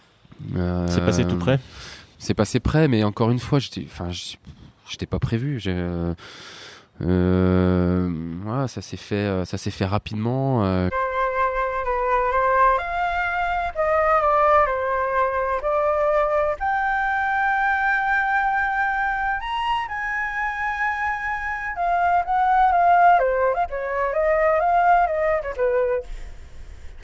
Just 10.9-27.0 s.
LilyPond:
\new Staff \with { instrumentName = "flute" } { \time 4/4 \tempo 4 = 127 c''2 b'4 c''4 | f''2 dis''4 d''4 | c''2 d''2 | g''1~ |
g''2 ais''4 gis''4~ | gis''2. f''4 | fis''4 f''4 c''8. f''16 cis''4 | dis''4 f''4 dis''8. cis''16 b'4 | }